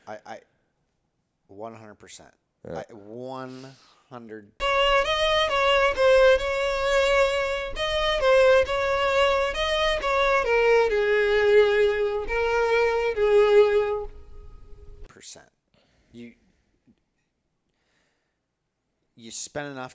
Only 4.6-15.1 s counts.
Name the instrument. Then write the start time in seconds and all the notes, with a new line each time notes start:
violin
4.60 C#5
5.04 D#5
5.49 C#5
5.96 C5
6.38 C#5
7.76 D#5
8.20 C5
8.66 C#5
9.54 D#5
10.02 C#5
10.44 A#4
10.90 G#4
12.27 A#4
13.14 G#4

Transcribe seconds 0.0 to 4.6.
I, I, one hundred percent. One hundred